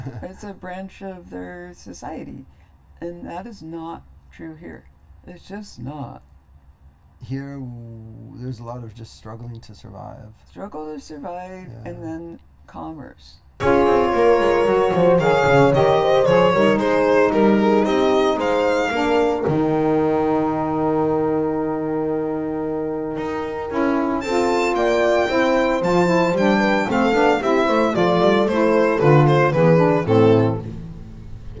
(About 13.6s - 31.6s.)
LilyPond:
<<
  \new Staff \with { instrumentName = "violin" } { \time 4/4 \tempo 4 = 113 cis''2. f''4 | dis''4 cis''4 c''4 ais'4 | dis''4 f''2 g''4~ | g''1~ |
g''1 | a''4 g''2 a''4 | g''4 f''4 e''4 d''4 | c''4 b'8 c''8 b'4 a'4 | }
  \new Staff \with { instrumentName = "horn" } { \time 4/4 gis'4 ais'4. c''8 cis''4~ | cis''8 c''4 ais'8 gis'4 ais'8 gis'8 | g'4 c''4 ais'2~ | ais'1~ |
ais'1 | a'4 d''4 c''2~ | c''8 b'8 a'4 g'8 c''8 a'4~ | a'2 gis'4 e'4 | }
  \new Staff \with { instrumentName = "saxophone" } { \time 4/4 f'2 fis'4 gis'4 | g'4 gis'8 dis'2~ dis'8~ | dis'2 d'4 dis'4~ | dis'1~ |
dis'2. e'4 | f'2 e'4 f'8 e'8 | d'4 c'8 d'8 e'4 f'4 | e'4 f'4 b8 d'8 c'4 | }
  \new Staff \with { instrumentName = "double bass" } { \time 4/4 cis'8 c'8 ais8 gis8 fis8 f8 dis8 cis8 | dis4 f8 g8 gis4 g4 | c'4 gis4 ais4 dis4~ | dis1~ |
dis2 dis'4 cis'4 | c'4 ais4 c'4 f4 | g4 a8 b8 c'8 a8 f8 g8 | a4 d4 e4 a,4 | }
>>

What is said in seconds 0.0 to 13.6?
it's a branch of their society and that is not true here it's just not Here, w- there's a lot of just struggling to survive. struggle to survive Yeah. and then commerce